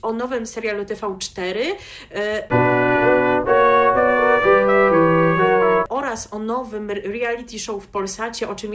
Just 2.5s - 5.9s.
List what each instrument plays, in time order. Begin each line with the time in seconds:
2.50 tuba B2, trombone D4, horn F#4, trumpet B4
3.02 tuba B3
3.44 tuba A#3, trombone F#4, horn C#5, trumpet C#5
3.94 tuba B3, trumpet D5
4.18 horn A#4
4.41 tuba G3, trombone G4, horn B4
4.67 trumpet E5
4.90 tuba E3, trumpet C#5
5.36 tuba F#3, trombone F#4, horn A#4
5.61 trombone E4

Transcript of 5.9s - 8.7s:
oraz o nowym reality show w Polsacie, o czym